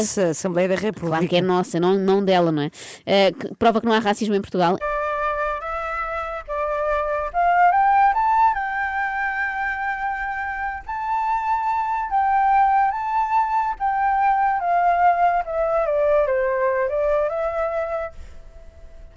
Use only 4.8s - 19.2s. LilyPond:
\new Staff \with { instrumentName = "flute" } { \time 4/4 \tempo 4 = 144 d''2 e''2 | d''2 f''4 g''4 | a''4 g''2.~ | g''2~ g''8 a''4.~ |
a''4. g''2 a''8~ | a''4. g''2 f''8~ | f''4. e''4 d''4 c''8~ | c''4 d''4 e''2 | }